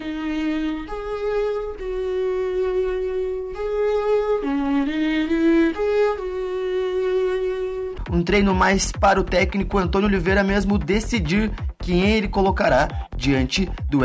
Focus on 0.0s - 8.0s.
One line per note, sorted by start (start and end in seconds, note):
0.00 0.86 D#4
0.87 1.76 G#4
1.79 3.54 F#4
3.54 4.42 G#4
4.42 4.86 C#4
4.86 5.28 D#4
5.28 5.72 E4
5.74 6.17 G#4
6.17 7.94 F#4